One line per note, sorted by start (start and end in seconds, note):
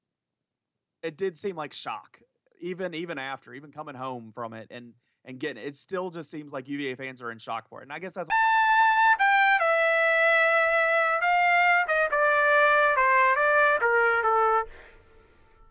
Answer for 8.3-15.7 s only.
8.30 9.16 A5
9.18 9.59 G5
9.59 11.21 E5
11.21 11.86 F5
11.87 12.09 D#5
12.11 12.96 D5
12.96 13.35 C5
13.35 13.78 D5
13.81 14.23 A#4
14.23 14.66 A4